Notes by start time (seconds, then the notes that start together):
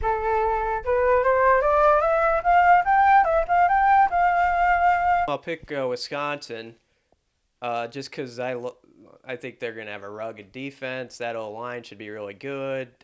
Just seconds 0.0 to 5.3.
0.02 A4
0.84 B4
1.23 C5
1.61 D5
2.01 E5
2.43 F5
2.84 G5
3.24 E5
3.47 F5
3.68 G5
4.10 F5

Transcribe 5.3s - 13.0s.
I'll pick uh, Wisconsin, uh, just because I lo- I think they're going to have a rugged defense. That O line should be really good.